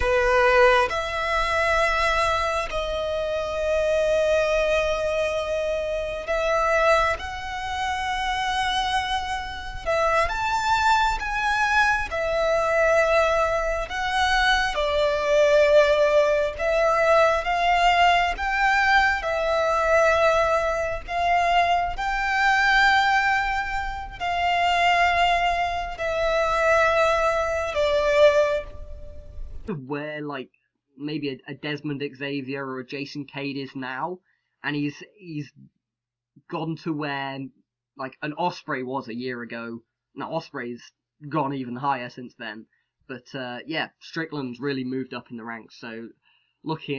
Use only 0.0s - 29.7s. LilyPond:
\new Staff \with { instrumentName = "violin" } { \time 4/4 \tempo 4 = 67 b'4 e''2 dis''4~ | dis''2. e''4 | fis''2. e''8 a''8~ | a''8 gis''4 e''2 fis''8~ |
fis''8 d''2 e''4 f''8~ | f''8 g''4 e''2 f''8~ | f''8 g''2~ g''8 f''4~ | f''4 e''2 d''4 | }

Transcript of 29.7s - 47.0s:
of where like maybe a, a Desmond Xavier or a Jason Cade is now, and he's he's gone to where like an Ospreay was a year ago. Now Ospreay's gone even higher since then, but uh, yeah, Strickland's really moved up in the ranks. So looking